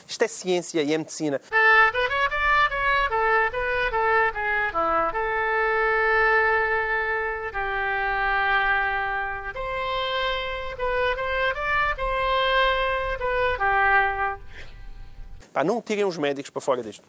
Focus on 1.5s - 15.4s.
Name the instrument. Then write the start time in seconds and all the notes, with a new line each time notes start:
oboe
1.51 A4
1.93 B4
2.09 C#5
2.30 D5
2.70 C#5
3.10 A4
3.53 B4
3.91 A4
4.34 G#4
4.72 E4
5.13 A4
7.52 G4
9.54 C5
10.78 B4
11.16 C5
11.54 D5
11.97 C5
13.19 B4
13.59 G4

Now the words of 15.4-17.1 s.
Pá, não tirem os médicos para fora disto.